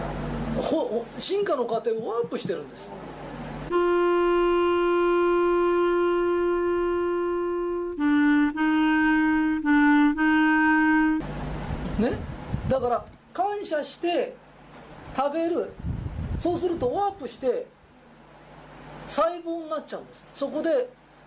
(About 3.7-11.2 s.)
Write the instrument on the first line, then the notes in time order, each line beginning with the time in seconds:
clarinet
3.70 F4
7.97 D4
8.54 D#4
9.61 D4
10.14 D#4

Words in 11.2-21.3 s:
ね？だから感謝して食べる。そうするとワープして細胞になっちゃうんです。そこで